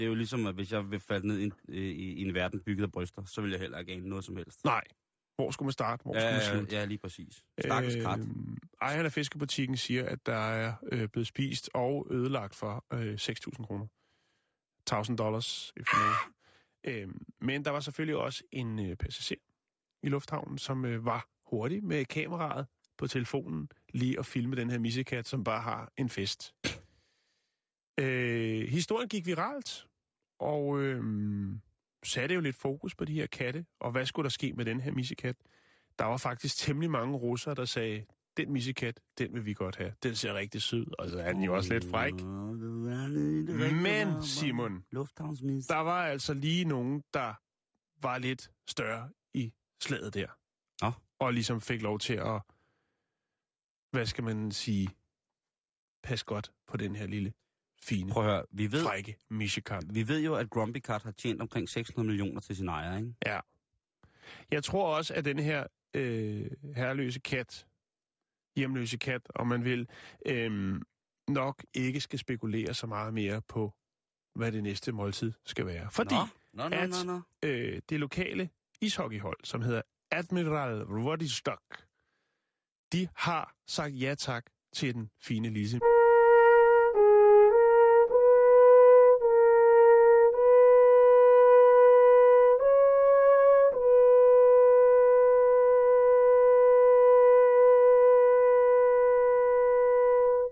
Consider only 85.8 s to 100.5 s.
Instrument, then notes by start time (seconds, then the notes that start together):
horn
85.81 A#4
86.94 G#4
87.50 A#4
88.10 B4
89.20 A#4
90.33 B4
92.59 C#5
93.72 B4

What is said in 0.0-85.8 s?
er jo ligesom, at hvis jeg vil falde ned i en, i, i en verden bygget af bryster, så vil jeg heller ikke ane noget som helst. Nej. Hvor skulle man starte? Hvor skulle man Ja, slutte? ja, lige præcis. Stakkels kat. Øh, ejeren af fiskebutikken siger, at der er øh, blevet spist og ødelagt for øh, 6.000 kroner. 1.000 dollars, øh, men der var selvfølgelig også en øh, passager i lufthavnen, som øh, var hurtig med kameraet på telefonen lige at filme den her missekat, som bare har en fest. Øh, historien gik viralt, og øh, satte jo lidt fokus på de her katte, og hvad skulle der ske med den her missekat? Der var faktisk temmelig mange russere, der sagde, den missekat, den vil vi godt have. Den ser rigtig sød, og så er den jo også lidt fræk. Men, Simon, der var altså lige nogen, der var lidt større i slaget der. Nå. Og ligesom fik lov til at, hvad skal man sige, pas godt på den her lille, fine, Prøv at høre, vi ved, frække missekat. vi ved jo, at Grumpy Cat har tjent omkring 600 millioner til sin ejer, ikke? Ja. Jeg tror også, at den her øh, herreløse kat, hjemløse kat, om man vil, øh, nok ikke skal spekulere så meget mere på, hvad det næste måltid skal være. Fordi Nå, nå, nå, at- nå, nå. øh, det lokale ishockeyhold, som hedder Admiral Vladivostok, de har sagt ja tak til den fine lille